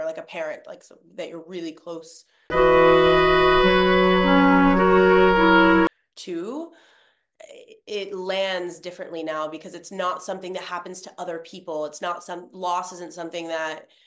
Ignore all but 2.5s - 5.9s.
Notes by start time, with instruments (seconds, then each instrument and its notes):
2.50 bassoon E3, clarinet F#4, oboe B4, flute D#5
3.62 bassoon F#3, flute C#5
4.22 clarinet C#4
4.75 clarinet F#4, oboe A#4
5.36 clarinet E4